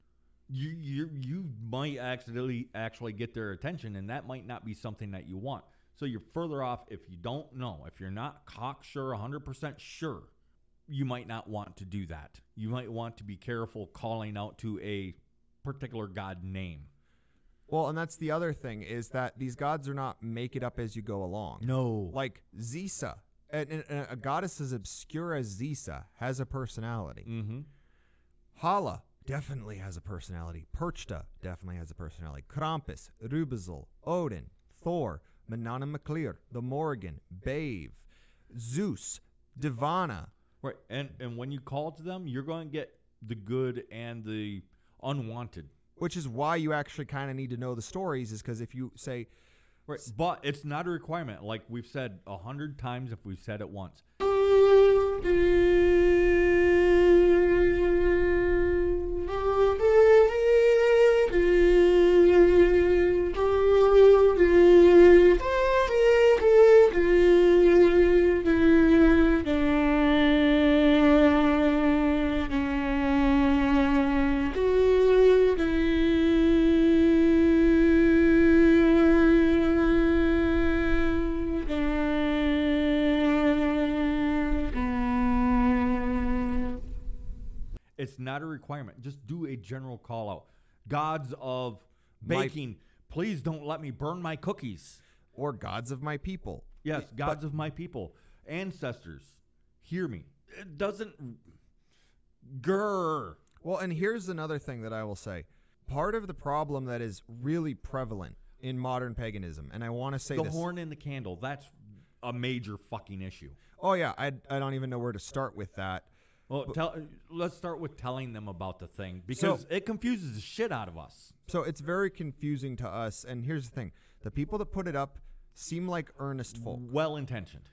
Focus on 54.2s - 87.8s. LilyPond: \new Staff \with { instrumentName = "viola" } { \time 4/4 \tempo 4 = 59 g'4 f'2.~ | f'4 g'8 a'8 ais'4 f'4~ | f'4 g'4 f'4 c''8 ais'8 | a'8 f'4. e'4 d'4~ |
d'2 cis'2 | fis'4 e'2.~ | e'2. d'4~ | d'2 b2 | }